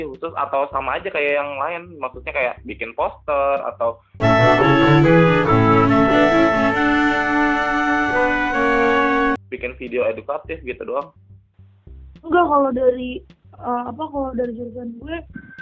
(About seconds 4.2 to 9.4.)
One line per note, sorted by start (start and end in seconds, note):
4.20 4.39 A2
4.20 4.41 C#4
4.20 5.03 A4
4.20 4.61 E5
4.39 4.60 B2
4.39 4.62 D4
4.61 4.82 C#3
4.61 5.25 E4
4.61 5.03 C#5
4.85 5.04 D3
5.03 5.46 E3
5.03 5.46 G#4
5.03 5.45 B4
5.26 5.48 D4
5.45 5.86 A2
5.45 6.09 C#4
5.45 5.89 E4
5.45 5.87 A4
5.86 6.07 A3
5.86 8.10 A4
5.86 6.73 E5
6.09 6.32 B3
6.09 6.30 D4
6.30 6.52 C#4
6.30 6.51 E4
6.52 6.72 A3
6.52 6.75 C#4
6.72 8.09 D4
6.72 8.53 D4
6.72 9.36 F#5
8.10 8.53 B3
8.10 8.52 B4
8.52 9.36 A#3
8.52 9.36 C#4
8.52 9.36 C#5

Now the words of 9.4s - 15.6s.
bikin video edukatif gitu doang? Enggak kalau dari eh, apa kalau dari jurusan gue